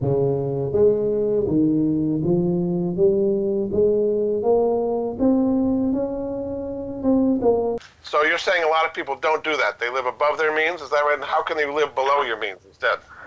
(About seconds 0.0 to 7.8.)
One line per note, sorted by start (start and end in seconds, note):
0.01 0.72 C#3
0.72 1.46 G#3
1.47 2.22 D#3
2.24 2.96 F3
2.96 3.70 G3
3.72 4.42 G#3
4.42 5.17 A#3
5.19 5.93 C4
5.93 7.02 C#4
7.02 7.39 C4
7.41 7.78 A#3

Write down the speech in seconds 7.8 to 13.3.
So you're saying a lot of people don't do that. They live above their means, is that right? And how can they live below your means instead?